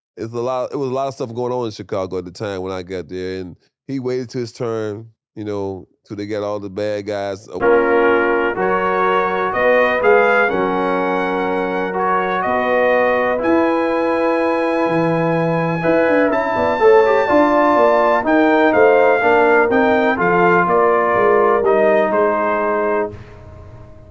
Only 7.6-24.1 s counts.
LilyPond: <<
  \new Staff \with { instrumentName = "trumpet" } { \time 4/4 \tempo 4 = 124 ais'2 cis''2 | dis''4 f''4 fis''2~ | fis''4 cis''4 dis''2 | gis''1~ |
gis''2 a''2~ | a''2 g''4 f''4~ | f''4 g''4 f''4 d''4~ | d''4 dis''4 c''2 | }
  \new Staff \with { instrumentName = "horn" } { \time 4/4 f'2 ais'2 | b'2 ais'2~ | ais'2 b'2~ | b'1~ |
b'4 e''4. d''8 cis''4 | d''2 ais'4 c''4 | ais'2 a'4 ais'4~ | ais'2 gis'2 | }
  \new Staff \with { instrumentName = "trombone" } { \time 4/4 cis'2 fis'2~ | fis'4 gis'4 cis'2~ | cis'4 fis'2. | e'1~ |
e'4 b'4 e'4 a'8 g'8 | f'2 dis'2 | d'4 dis'4 f'2~ | f'4 dis'2. | }
  \new Staff \with { instrumentName = "tuba" } { \time 4/4 ais2 fis2 | b4 gis4 fis2~ | fis2 b2 | e'2. e4~ |
e4 e'8 d'8 cis'8 b8 a4 | d'4 ais4 dis'4 a4 | ais4 c'4 f4 ais4 | gis4 g4 gis2 | }
>>